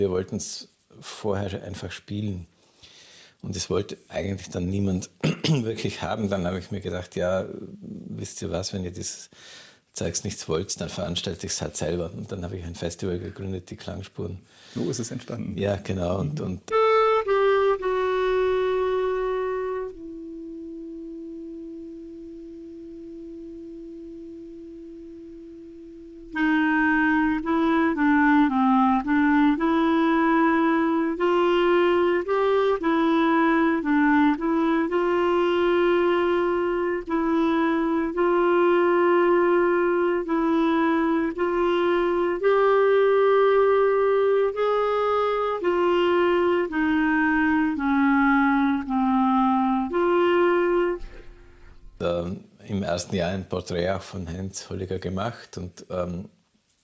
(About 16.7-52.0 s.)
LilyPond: \new Staff \with { instrumentName = "clarinet" } { \time 4/4 \tempo 4 = 56 a'8 g'8 fis'2 e'4~ | e'1~ | e'4 dis'4 e'8 d'8 c'8 d'8 | e'4. f'4 g'8 e'4 |
d'8 e'8 f'2 e'4 | f'2 e'4 f'4 | g'2 gis'4 f'4 | dis'4 cis'4 c'4 f'4 | }